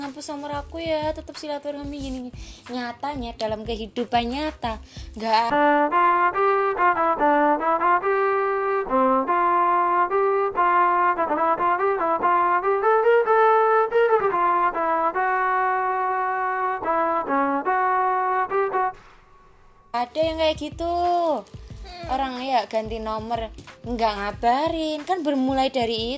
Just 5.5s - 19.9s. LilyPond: \new Staff \with { instrumentName = "trombone" } { \time 4/4 \tempo 4 = 143 d'4 f'4 g'4 f'8 e'8 | d'4 e'8 f'8 g'2 | c'4 f'2 g'4 | f'4. e'16 d'16 e'8 f'8 g'8 e'8 |
f'4 g'8 a'8 ais'8 a'4. | ais'8 a'16 g'16 f'4 e'4 fis'4~ | fis'2. e'4 | cis'4 fis'2 g'8 fis'8 | }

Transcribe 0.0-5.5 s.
ngapus nomor aku ya tetap silaturahmi gini nyatanya dalam kehidupan nyata nggak